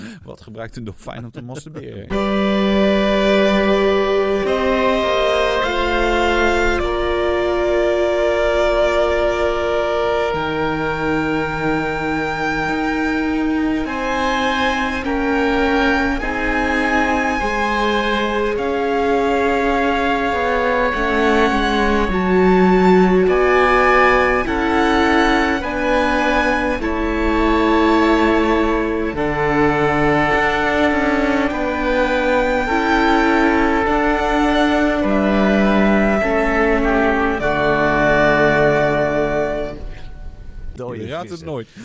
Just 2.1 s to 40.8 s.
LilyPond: <<
  \new Staff \with { instrumentName = "violin" } { \time 4/4 \tempo 4 = 51 d''2 dis''4 f''4 | d''2. g''4~ | g''2 gis''4 g''4 | gis''2 f''2 |
fis''4 a''4 gis''4 fis''4 | gis''4 a''2 fis''4~ | fis''4 g''2 fis''4 | e''2 d''2 | }
  \new Staff \with { instrumentName = "oboe" } { \time 4/4 b'2 c''2 | ais'1~ | ais'2 c''4 ais'4 | gis'4 c''4 cis''2~ |
cis''2 d''4 a'4 | b'4 cis''2 a'4~ | a'4 b'4 a'2 | b'4 a'8 g'8 fis'2 | }
  \new Staff \with { instrumentName = "viola" } { \time 4/4 g'2. f'4~ | f'2. dis'4~ | dis'2. cis'4 | dis'4 gis'2. |
cis'4 fis'2 e'4 | d'4 e'2 d'4~ | d'2 e'4 d'4~ | d'4 cis'4 a2 | }
  \new Staff \with { instrumentName = "cello" } { \time 4/4 g2 c'8 ais8 a4 | ais2. dis4~ | dis4 dis'4 c'4 ais4 | c'4 gis4 cis'4. b8 |
a8 gis8 fis4 b4 cis'4 | b4 a2 d4 | d'8 cis'8 b4 cis'4 d'4 | g4 a4 d2 | }
>>